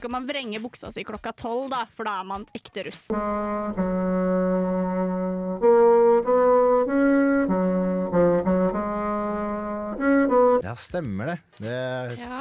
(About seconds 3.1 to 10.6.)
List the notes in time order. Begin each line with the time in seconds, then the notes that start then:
3.10 G#3
3.76 F#3
5.60 A#3
6.24 B3
6.85 C#4
7.47 F#3
8.11 F3
8.44 F#3
8.72 G#3
9.97 C#4
10.28 B3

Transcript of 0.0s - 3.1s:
skal man vrenge buksa si klokka tolv, da, for da er man ekte russ.